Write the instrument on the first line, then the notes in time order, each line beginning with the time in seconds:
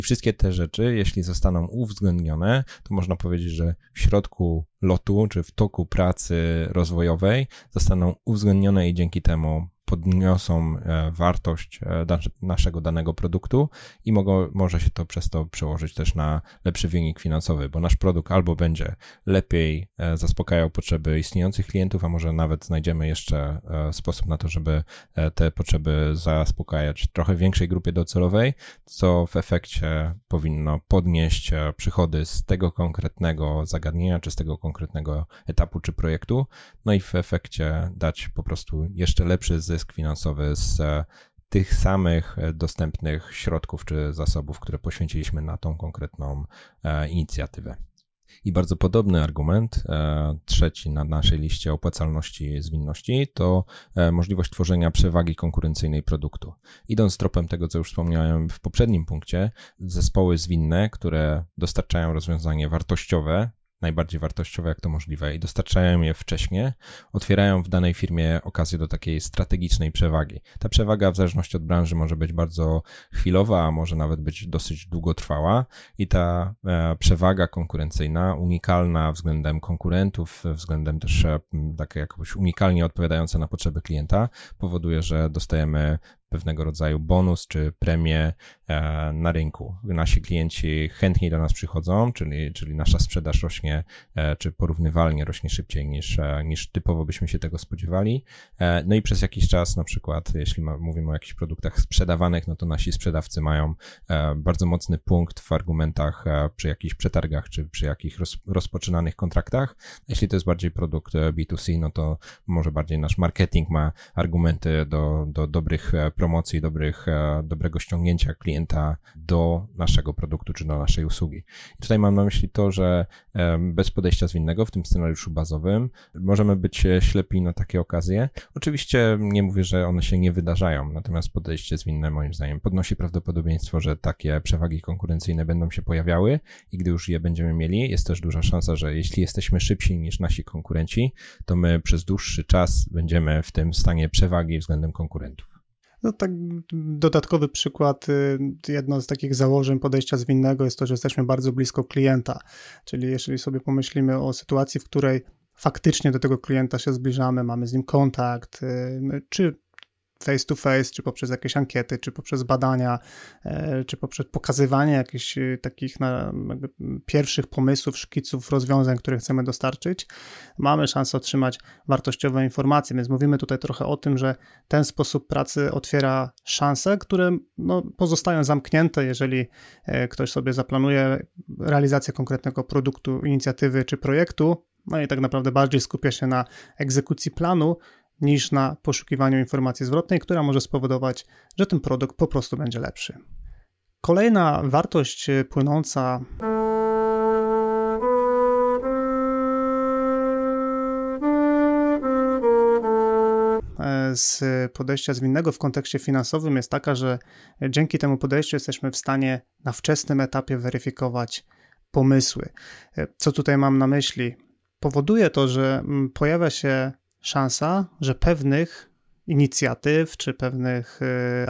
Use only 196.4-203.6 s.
bassoon
196.40 A3
197.99 B3
198.81 C4
201.20 D4
202.01 C4
202.40 A#3
202.81 A3